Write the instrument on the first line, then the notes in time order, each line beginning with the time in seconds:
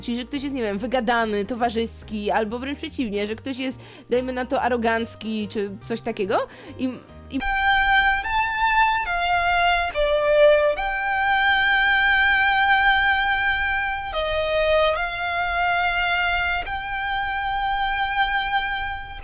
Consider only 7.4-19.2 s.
violin
7.40 G5
8.23 A5
9.06 F5
9.94 D5
10.76 G5
14.12 D#5
14.95 F5
16.65 G5